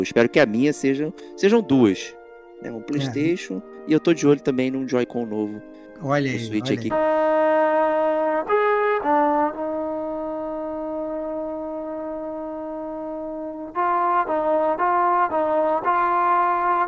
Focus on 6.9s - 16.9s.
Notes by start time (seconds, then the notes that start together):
6.90 D#4
8.48 G#4
9.02 D4
9.53 D#4
13.74 F4
14.27 D#4
14.78 F4
15.30 D#4
15.84 F4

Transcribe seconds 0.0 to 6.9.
Espero que a minha sejam, sejam duas. Né? Um Playstation e eu tô de olho também num Joy-Con novo. Olha aí, Switch olha aqui aí.